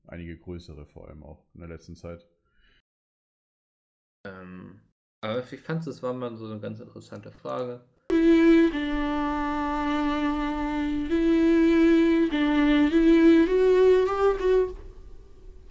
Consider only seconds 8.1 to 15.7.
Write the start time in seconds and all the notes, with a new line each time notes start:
8.10 E4
8.72 D4
11.09 E4
12.31 D4
12.91 E4
13.47 F#4
14.06 G4
14.39 F#4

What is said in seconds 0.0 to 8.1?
Einige größere vor allem auch in der letzten Zeit. Ähm, aber ich fand es war mal so eine ganz interessante Frage,